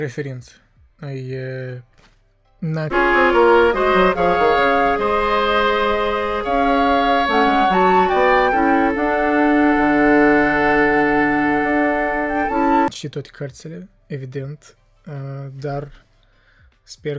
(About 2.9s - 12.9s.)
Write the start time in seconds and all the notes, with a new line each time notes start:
2.90 C#4 F4 G#4 C#5
3.14 C4
3.33 A#3 A#4
3.71 G#3 F#4 C5 D#5
3.94 F#3
4.13 F3 G#4 C#5 F5
4.39 D#3
4.56 C#3
4.97 G#3 C5 D#5
6.43 C#4 C#5 F5
7.26 A3 C#4 F#5
7.46 G#3
7.69 F#3 F#4 A5
8.08 B3 D5 G5
8.51 C#4 E4 A4
8.94 D4 F#5
9.77 D3
11.62 D4
12.28 G5
12.48 C#4 E4 A5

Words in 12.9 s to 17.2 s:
citit toate cărțile, evident, dar Sper